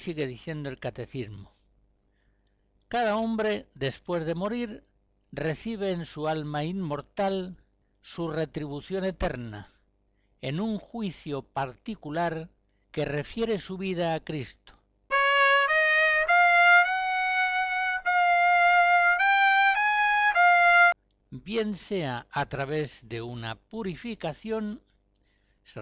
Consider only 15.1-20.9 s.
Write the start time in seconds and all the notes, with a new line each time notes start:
15.10 C#5
15.67 D#5
16.27 F5
16.84 F#5
18.05 F5
19.19 G5
19.75 G#5
20.34 F5